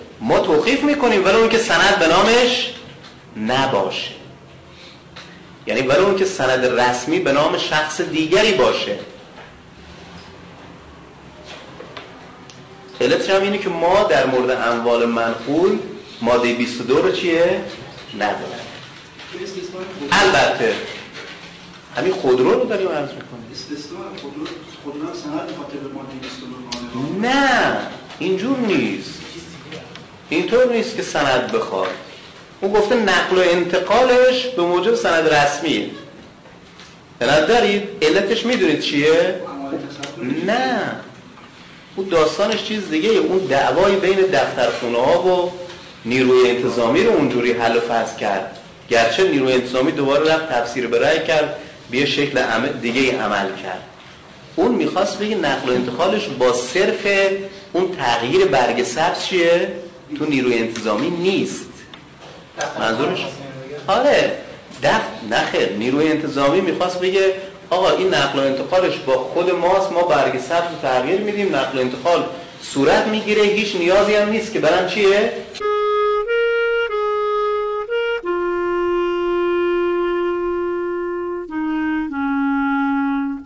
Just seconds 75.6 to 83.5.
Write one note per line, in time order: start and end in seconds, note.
75.60 76.25 G#4
76.25 76.88 A#4
76.88 77.86 G#4
77.87 78.20 A#4
78.23 81.48 F4
81.48 82.09 D#4
82.09 83.39 C#4